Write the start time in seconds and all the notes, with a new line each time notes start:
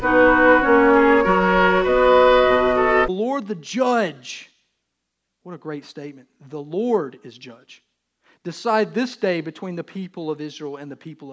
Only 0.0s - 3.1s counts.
0.00 B3 D#4 F#4 B4
0.61 A#3 C#4 C#5
0.94 G#4
1.23 F#3 F#4 A#4
1.83 B3 B4 D#5
2.46 B2
2.76 A4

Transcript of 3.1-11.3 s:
Lord the judge. What a great statement. The Lord is judge. Decide this day between the people of Israel and the people